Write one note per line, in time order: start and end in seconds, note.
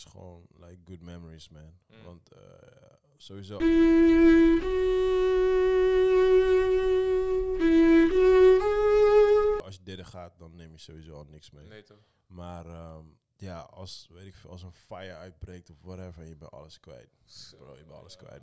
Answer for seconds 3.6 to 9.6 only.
3.60 4.60 E4
4.62 7.60 F#4
7.60 8.10 E4
8.10 8.60 F#4
8.60 9.60 G#4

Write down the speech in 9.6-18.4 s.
als je dit gaat, dan neem je sowieso al niks mee. Nee toch? Maar ehm, ja, als weet ik als een fire uitbreekt of whatever, je bent alles kwijt. Bro, je bent alles kwijt,